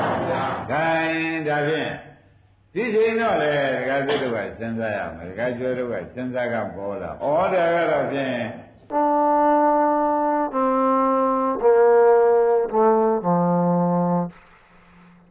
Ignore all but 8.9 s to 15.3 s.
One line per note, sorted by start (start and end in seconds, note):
8.90 10.51 D4
10.51 11.59 C4
11.61 12.69 A#3
12.69 13.21 A3
13.21 14.29 F3